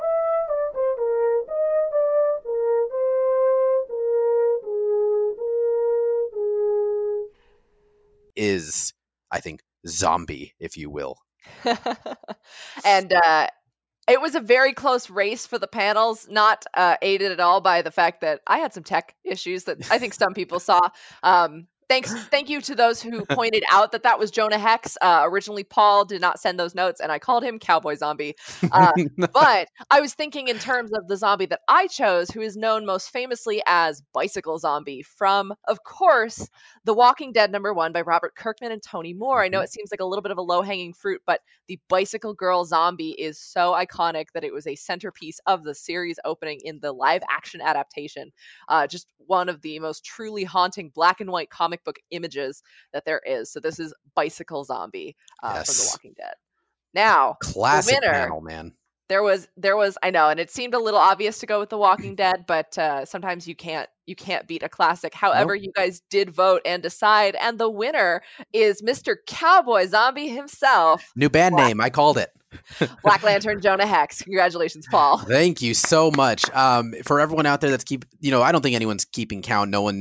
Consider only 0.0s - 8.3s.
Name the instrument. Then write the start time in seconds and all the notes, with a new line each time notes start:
horn
0.00 E5
0.49 D5
0.74 C5
0.97 A#4
1.48 D#5
1.91 D5
2.45 A#4
2.89 C5
3.89 A#4
4.63 G#4
5.37 A#4
6.32 G#4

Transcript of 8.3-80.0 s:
is, I think, zombie, if you will. and uh, it was a very close race for the panels, not uh, aided at all by the fact that I had some tech issues that I think some people saw. Um, thanks, thank you to those who pointed out that that was Jonah Hex. Uh, originally, Paul did not send those notes, and I called him Cowboy Zombie. Uh, but I was thinking in terms of the zombie that I chose, who is known most famously as Bicycle Zombie from, of course, The Walking Dead number one by Robert Kirkman and Tony Moore. I know it seems like a little bit of a low hanging fruit, but the Bicycle Girl zombie is so iconic that it was a centerpiece of the series opening in the live action adaptation. Uh, just one of the most truly haunting black and white comic book images that there is. So this is Bicycle Zombie uh, from The Walking Dead. Now, Classic winner. panel, man. There was there was I know, and it seemed a little obvious to go with The Walking Dead, but uh, sometimes you can't you can't beat a classic. However, you guys did vote and decide, and the winner is Mr. Cowboy Zombie himself, New band Black- name. I called it. Black Lantern Jonah Hex. Congratulations, Paul. Thank you so much. Um, for everyone out there that's keep, you know, I don't think anyone's keeping count. No one